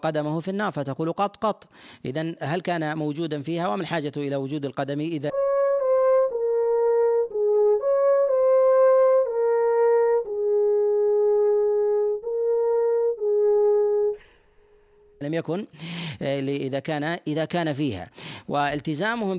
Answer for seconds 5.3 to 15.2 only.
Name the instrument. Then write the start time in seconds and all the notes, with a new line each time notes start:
horn
5.30 C#5
5.80 C5
6.31 A#4
7.30 G#4
7.79 C#5
8.28 C5
9.26 A#4
10.25 G#4
12.22 A#4
13.17 G#4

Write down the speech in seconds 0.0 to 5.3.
قدمه في النار فتقول قط قط. إذا هل كان موجودا فيها؟ وما الحاجة إلى وجود القدم إذا